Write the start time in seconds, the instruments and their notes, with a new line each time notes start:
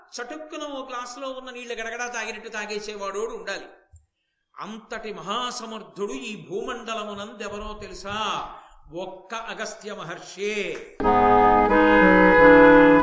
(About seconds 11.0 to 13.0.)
11.00 bassoon G#2, clarinet B3, oboe D#4, flute G#4
11.68 bassoon G#3, clarinet D#4, oboe G#4, flute B4
12.00 bassoon F#3
12.37 bassoon E3, clarinet D4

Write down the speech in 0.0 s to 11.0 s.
చటుక్కున ఓ గ్లాసులో ఉన్న నీళ్ళు గడగడా తాగినట్టు తాగేసేవాడు ఉండాలి. అంతటి మహాసమర్థుడు ఈ భూమండలమునందెవరో తెలుసా? ఒక్క అగస్త్య మహర్షే.